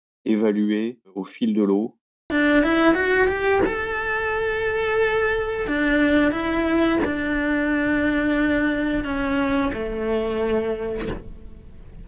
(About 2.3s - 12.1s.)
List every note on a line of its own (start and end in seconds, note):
2.30 2.63 D4
2.63 2.94 E4
2.94 3.27 F#4
3.27 3.61 G4
3.65 5.67 A4
5.67 6.31 D4
6.31 6.99 E4
7.05 9.04 D4
9.04 9.72 C#4
9.73 11.08 A3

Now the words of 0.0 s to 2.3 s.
évalué au fil de l'eau